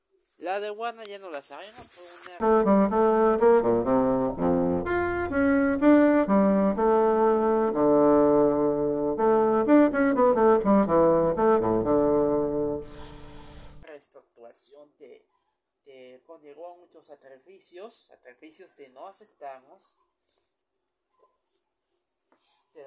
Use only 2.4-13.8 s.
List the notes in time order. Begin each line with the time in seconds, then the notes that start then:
2.40 A3
2.64 G3
2.90 A3
3.39 A#3
3.62 A#2
3.83 C3
4.36 F2
4.85 F4
5.29 C#4
5.80 D4
6.27 G3
6.76 A3
7.73 D3
9.17 A3
9.66 D4
9.92 C#4
10.15 B3
10.34 A3
10.64 G3
10.86 E3
11.35 A3
11.60 A2
11.83 D3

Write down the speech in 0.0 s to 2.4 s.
La de Warner ya no la sabemos, fue una